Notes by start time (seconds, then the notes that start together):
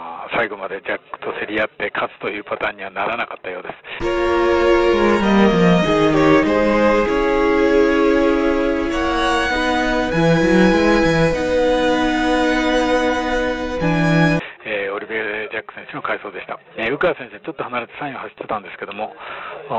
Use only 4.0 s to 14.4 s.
4.00 A#3 F4 A#4 C#5
4.92 G#3
5.20 G3 A#3 D#5
5.51 F3
5.82 D#3 D#4 G#4
6.13 G4 C#5
6.44 G#3 G#4 C5
7.06 C#4 E4 C#5
8.89 A#3 C#5 F#5
9.49 B3 D#4
9.56 B4
10.11 E3 E4 G#5
10.41 F#3
10.72 G#3
11.04 E3
11.32 B3 D#4 F#5
13.80 E3 D4 G#5